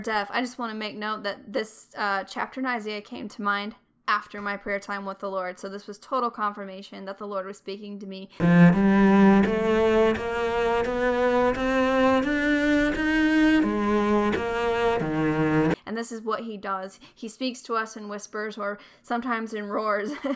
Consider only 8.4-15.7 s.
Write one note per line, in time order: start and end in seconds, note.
8.40 8.73 F3
8.73 9.43 G3
9.45 10.15 A3
10.16 10.85 A#3
10.85 11.54 B3
11.55 12.23 C4
12.23 12.93 D4
12.95 13.63 D#4
13.63 14.32 G#3
14.36 15.00 A#3
15.00 15.70 D#3